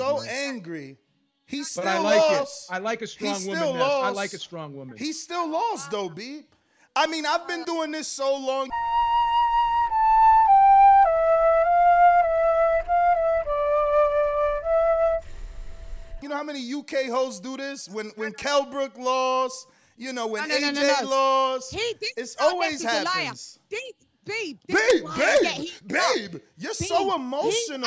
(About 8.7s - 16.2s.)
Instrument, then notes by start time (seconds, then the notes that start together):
flute
8.70 A#5
9.89 A5
10.47 G5
11.04 E5
11.64 F5
12.22 E5
12.87 F5
13.14 E5
13.44 D5
14.62 E5